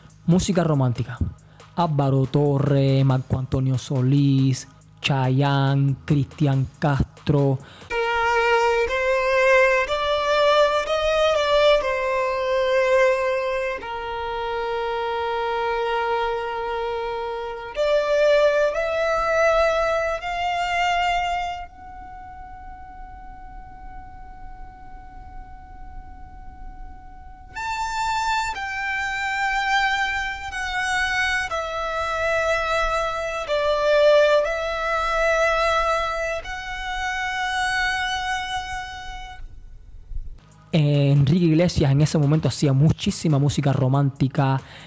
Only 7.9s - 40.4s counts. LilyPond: \new Staff \with { instrumentName = "violin" } { \time 4/4 \tempo 4 = 61 ais'4 c''4 d''4 dis''8 d''8 | c''2 ais'2~ | ais'2 d''4 e''4~ | e''8 f''4. fis''2~ |
fis''1 | a''4 g''2 fis''4 | e''2 d''4 e''4~ | e''4 fis''2. | }